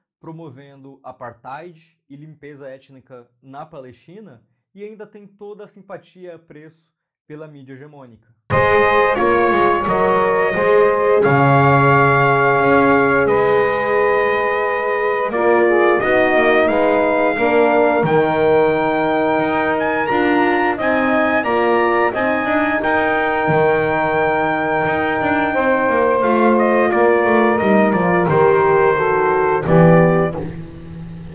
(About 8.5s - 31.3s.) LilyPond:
<<
  \new Staff \with { instrumentName = "trumpet" } { \time 4/4 \tempo 4 = 88 dis''4 cis''4 dis''2 | f''2. dis''4~ | dis''2 d''4 dis''4 | f''2 g''2~ |
g''8 gis''8 ais''4 gis''4 ais''4 | gis''4 g''2.~ | g''2 f''8 dis''8 d''4 | dis''8 d''8 c''2 d''4 | }
  \new Staff \with { instrumentName = "saxophone" } { \time 4/4 c''4 cis''2 c''4 | cis''2. b'4~ | b'2 ais'8 gis'8 fis'4 | b'4 ais'2.~ |
ais'2 dis''4 d''4 | dis''4 ais'2.~ | ais'4 c''2 ais'4~ | ais'2 a'4 g'4 | }
  \new Staff \with { instrumentName = "horn" } { \time 4/4 gis'4 f'4 ais'4 gis'4~ | gis'1~ | gis'2 f'4 dis'4~ | dis'4 d'4 dis'2~ |
dis'4 f'4 dis'4 f'4 | dis'1~ | dis'2 f'2 | dis'8 f'8 g'4 fis'4 b4 | }
  \new Staff \with { instrumentName = "double bass" } { \time 4/4 gis4 ais8 gis8 fis4 gis4 | cis2 cis'4 gis4~ | gis2 ais4 b8 ais8 | gis4 ais4 dis2 |
dis'4 d'4 c'4 ais4 | c'8 d'8 dis'4 dis2 | dis'8 d'8 c'8 ais8 a4 ais8 a8 | g8 f8 dis2 e4 | }
>>